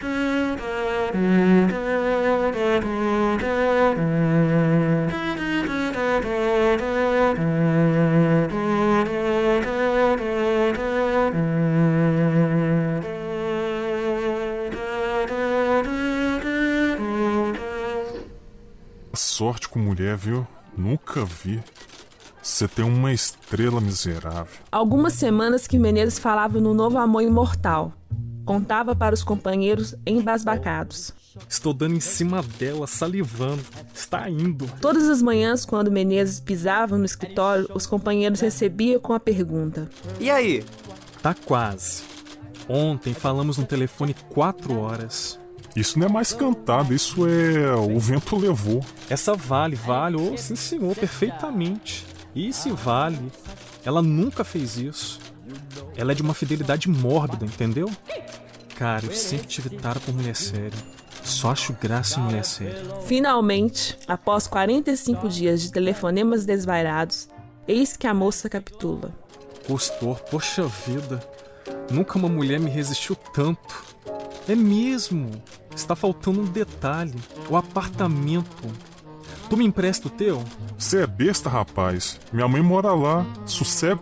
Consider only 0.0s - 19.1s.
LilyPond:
\new Staff \with { instrumentName = "cello" } { \time 4/4 \tempo 4 = 106 cis'4 ais4 fis4 b4~ | b8 a8 gis4 b4 e4~ | e4 e'8 dis'8 cis'8 b8 a4 | b4 e2 gis4 |
a4 b4 a4 b4 | e2. a4~ | a2 ais4 b4 | cis'4 d'4 gis4 ais4 | }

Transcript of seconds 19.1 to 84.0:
sorte com mulher, viu? Nunca vi. Você tem uma estrela miserável. Algumas semanas que Menezes falava no novo amor imortal. Contava para os companheiros embasbacados. Estou dando em cima dela, salivando. Está indo. Todas as manhãs, quando Menezes pisava no escritório, os companheiros recebiam com a pergunta: E aí? Tá quase. Ontem falamos no telefone quatro horas. Isso não é mais cantado, isso é. O vento levou. Essa vale, vale, oh, sim senhor, perfeitamente. E se vale, ela nunca fez isso. Ela é de uma fidelidade mórbida, entendeu? Cara, eu sempre tive tara por mulher séria. Só acho graça em mulher séria. Finalmente, após 45 dias de telefonemas desvairados, eis que a moça capitula. Custou, poxa vida. Nunca uma mulher me resistiu tanto. É mesmo. Está faltando um detalhe: o apartamento. Tu me empresta o teu? Você é besta, rapaz. Minha mãe mora lá. Sossego,